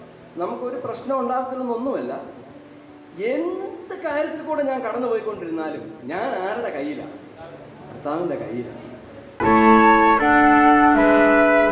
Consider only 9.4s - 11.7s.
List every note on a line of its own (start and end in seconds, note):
9.40 10.19 A3
9.40 10.17 E4
9.40 10.19 C#5
9.40 10.18 A5
10.19 10.95 D4
10.19 11.71 D4
10.19 10.95 A4
10.19 10.95 F#5
10.95 11.71 G#3
10.95 11.71 B4
10.95 11.71 E5